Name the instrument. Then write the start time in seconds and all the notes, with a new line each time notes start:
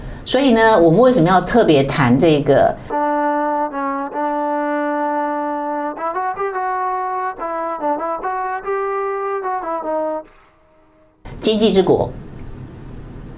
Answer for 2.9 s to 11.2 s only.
trombone
2.90 D4
3.71 C#4
4.12 D4
5.97 E4
6.14 F#4
6.36 G4
6.54 F#4
7.40 E4
7.80 D4
7.98 E4
8.22 F#4
8.63 G4
9.42 F#4
9.62 E4
9.83 D#4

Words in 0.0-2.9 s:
所以呢，我们为什么要特别谈这个